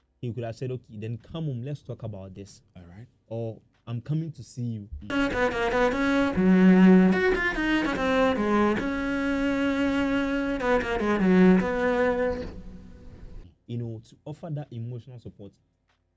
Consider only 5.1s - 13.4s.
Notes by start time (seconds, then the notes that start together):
5.10 C#4
5.33 B3
5.51 A#3
5.71 B3
5.92 C#4
6.35 F#3
7.12 F#4
7.34 F4
7.55 D#4
7.85 C#4
7.95 C4
8.36 G#3
8.79 C#4
10.60 B3
10.81 A#3
10.99 G#3
11.19 F#3
11.60 B3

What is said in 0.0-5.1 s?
he could have said, okay, then come home, let's talk about this. All right. Or I'm coming to see you,